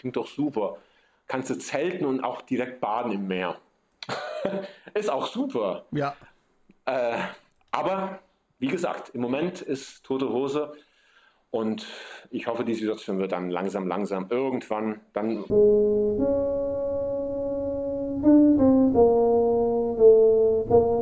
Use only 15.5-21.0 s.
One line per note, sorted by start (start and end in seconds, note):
15.50 16.17 G#3
16.17 18.23 C#4
18.23 18.58 D4
18.58 18.92 C4
18.94 19.97 A#3
19.97 20.66 A3
20.69 21.02 A#3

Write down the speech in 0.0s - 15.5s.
klingt doch super. Kannst du zelten und auch direkt baden im Meer. ist auch super. Ja. Äh, aber wie gesagt, im Moment ist tote Hose und ich hoffe, die Situation wird dann langsam, langsam irgendwann. Dann